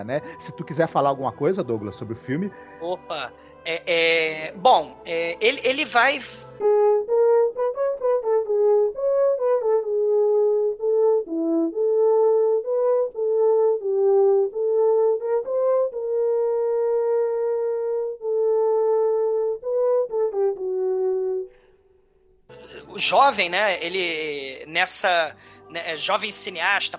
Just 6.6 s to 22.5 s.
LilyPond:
\new Staff \with { instrumentName = "horn" } { \time 4/4 \tempo 4 = 129 gis'4 ais'4 b'8 cis''8 b'8 a'8 | gis'4 cis''4 b'8 a'8 gis'4~ | gis'4 a'4 e'4 a'4~ | a'4 b'4 a'4. g'8~ |
g'4 a'4. ais'8 c''4 | ais'1~ | ais'4 a'2. | b'4 a'8 g'8 fis'2 | }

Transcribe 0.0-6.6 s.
né? Se tu quiser falar alguma coisa, Douglas, sobre o filme. Opa, é, é bom, é, ele, ele vai,